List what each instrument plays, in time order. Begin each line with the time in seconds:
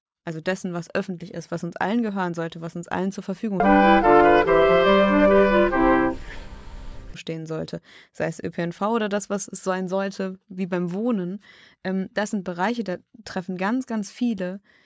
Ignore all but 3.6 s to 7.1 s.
3.60 bassoon G3, clarinet D4, oboe B4, flute G5
3.83 clarinet E4
4.01 bassoon D3, clarinet F4, oboe A4, flute F5
4.23 oboe B4
4.43 bassoon E3, clarinet G4, oboe C5, flute E5
4.68 bassoon F3
4.84 bassoon G3, flute D5
5.08 clarinet D4
5.27 clarinet G4, oboe B4
5.50 clarinet F4
5.70 bassoon C3, clarinet E4, oboe G4, flute C5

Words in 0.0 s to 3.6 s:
also dessen, was öffentlich ist, was uns allen gehören sollte, was uns allen zur Verfügung